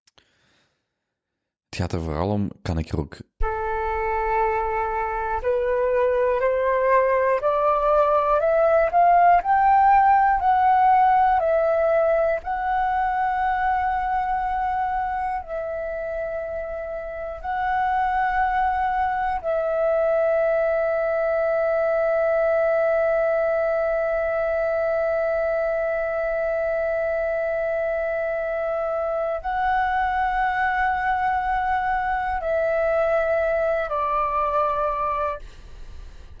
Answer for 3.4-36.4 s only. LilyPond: \new Staff \with { instrumentName = "flute" } { \time 4/4 \tempo 4 = 60 a'2 b'4 c''4 | d''4 e''8 f''8 g''4 fis''4 | e''4 fis''2. | e''2 fis''2 |
e''1~ | e''1~ | e''2 fis''2~ | fis''4 e''4. d''4. | }